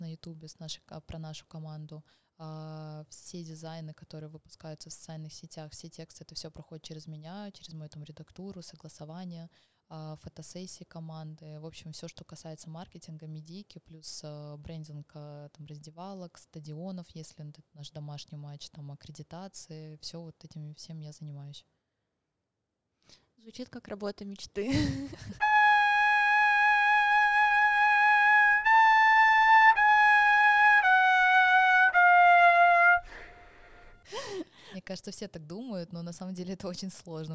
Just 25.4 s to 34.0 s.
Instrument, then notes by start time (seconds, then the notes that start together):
trumpet
25.40 G#5
28.64 A5
29.75 G#5
30.82 F#5
31.93 F5